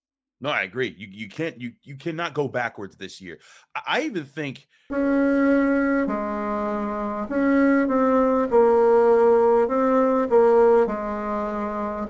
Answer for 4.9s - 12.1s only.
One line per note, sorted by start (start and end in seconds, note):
4.90 6.07 C#4
6.07 7.27 G#3
7.28 7.87 C#4
7.87 8.47 C4
8.51 9.67 A#3
9.67 10.27 C4
10.29 10.86 A#3
10.86 12.06 G#3